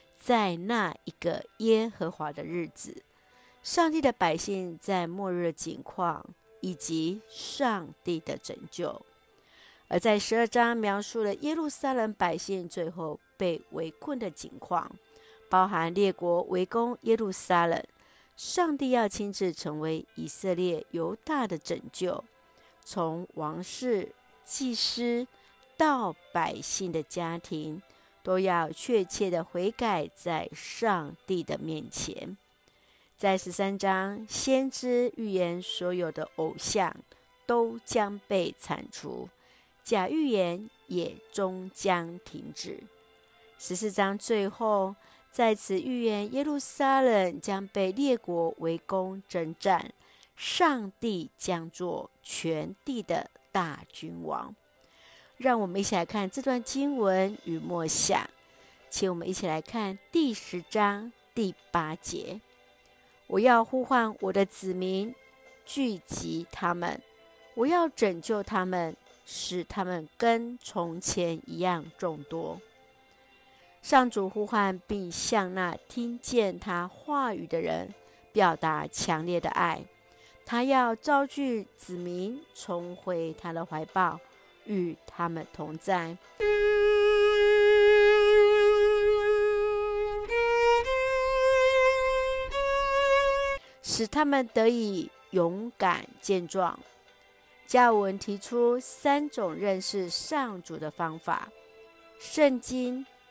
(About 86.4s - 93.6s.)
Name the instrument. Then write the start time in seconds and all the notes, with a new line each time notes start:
violin
86.40 G#4
90.29 A#4
90.84 C5
92.51 C#5